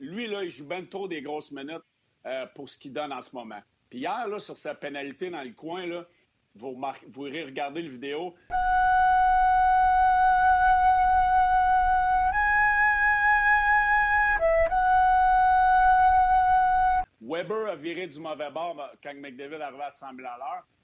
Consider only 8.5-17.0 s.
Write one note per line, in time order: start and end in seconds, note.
8.50 12.31 F#5
12.31 14.37 G#5
14.39 14.68 E5
14.69 17.04 F#5